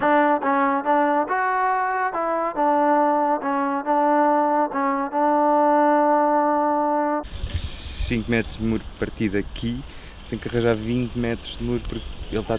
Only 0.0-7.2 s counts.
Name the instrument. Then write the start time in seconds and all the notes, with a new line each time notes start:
trombone
0.00 D4
0.42 C#4
0.84 D4
1.28 F#4
2.13 E4
2.55 D4
3.42 C#4
3.84 D4
4.72 C#4
5.11 D4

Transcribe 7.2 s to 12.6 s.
5 metros de muro partido aqui, tenho que arranjar 20 metros de muro porque ele está